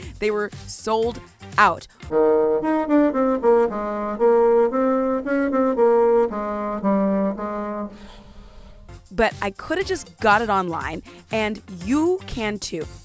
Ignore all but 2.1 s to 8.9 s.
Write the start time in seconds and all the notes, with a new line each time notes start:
2.10 D#3
2.61 D#4
2.88 D4
3.12 C4
3.42 A#3
3.69 G#3
4.18 A#3
4.70 C4
5.25 C#4
5.50 C4
5.75 A#3
6.30 G#3
6.82 G3
7.36 G#3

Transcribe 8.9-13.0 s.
but I could have just got it online, and you can too.